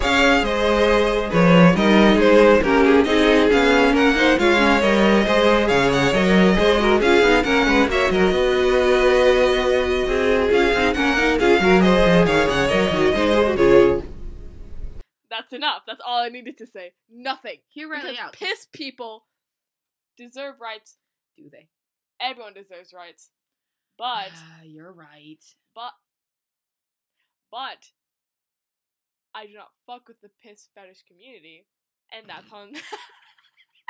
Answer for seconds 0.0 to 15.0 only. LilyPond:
<<
  \new Staff \with { instrumentName = "violin" } { \time 4/4 \tempo 4 = 137 f''4 dis''2 cis''4 | dis''4 c''4 ais'8 gis'8 dis''4 | f''4 fis''4 f''4 dis''4~ | dis''4 f''8 fis''8 dis''2 |
f''4 fis''4 e''8 dis''4.~ | dis''1 | f''4 fis''4 f''4 dis''4 | f''8 fis''8 dis''2 cis''4 | }
  \new Staff \with { instrumentName = "violin" } { \time 4/4 cis''4 c''2 b'4 | ais'4 gis'4 g'4 gis'4~ | gis'4 ais'8 c''8 cis''2 | c''4 cis''2 c''8 ais'8 |
gis'4 ais'8 b'8 cis''8 ais'8 b'4~ | b'2. gis'4~ | gis'4 ais'4 gis'8 ais'8 c''4 | cis''2 c''4 gis'4 | }
  \new Staff \with { instrumentName = "viola" } { \time 4/4 gis'1 | dis'2 cis'4 dis'4 | cis'4. dis'8 f'8 cis'8 ais'4 | gis'2 ais'4 gis'8 fis'8 |
f'8 dis'8 cis'4 fis'2~ | fis'1 | f'8 dis'8 cis'8 dis'8 f'8 fis'8 gis'4~ | gis'4 ais'8 fis'8 dis'8 gis'16 fis'16 f'4 | }
  \new Staff \with { instrumentName = "cello" } { \time 4/4 cis'4 gis2 f4 | g4 gis4 ais4 c'4 | b4 ais4 gis4 g4 | gis4 cis4 fis4 gis4 |
cis'8 b8 ais8 gis8 ais8 fis8 b4~ | b2. c'4 | cis'8 c'8 ais4 cis'8 fis4 f8 | dis8 cis8 fis8 dis8 gis4 cis4 | }
>>